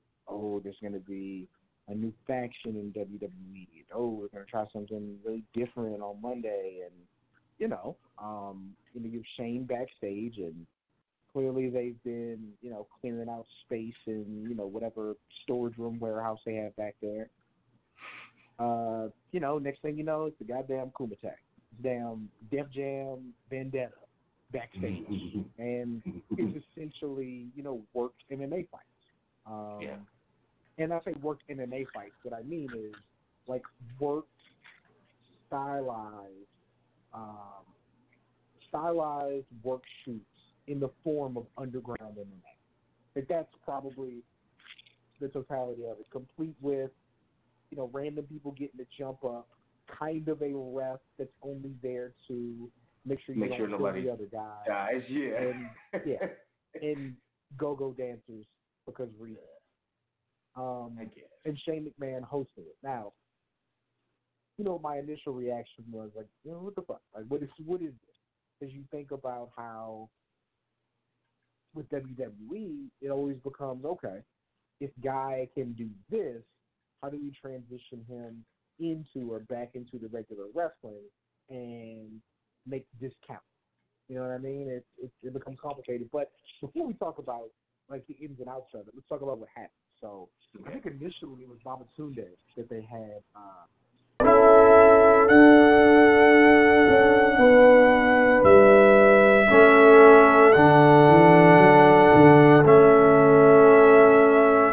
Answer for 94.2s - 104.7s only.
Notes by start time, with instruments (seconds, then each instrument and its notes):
94.20 tuba C#4, trombone E4, horn A4, trumpet E5
95.27 trombone D4, tuba D4, trumpet F#5
96.88 tuba C#4
97.37 tuba B3, horn B4
98.43 tuba G3, trumpet E5
99.47 tuba A3, trombone C#4, horn A4
100.52 tuba D3, trombone D4, trumpet F#5
101.08 tuba E3
101.57 tuba F#3
102.14 tuba D3
102.65 tuba A3, trombone C#4, trumpet E5